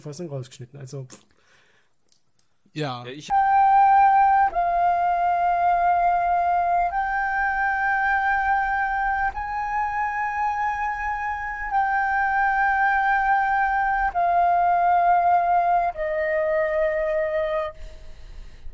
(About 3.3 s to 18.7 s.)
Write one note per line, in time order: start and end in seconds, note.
3.30 4.50 G5
4.51 6.91 F5
6.91 9.31 G5
9.34 11.71 G#5
11.71 14.11 G5
14.13 15.93 F5
15.94 17.74 D#5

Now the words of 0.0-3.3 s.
Fassung rausgeschnitten. Also, pff, Ja, Ja, ich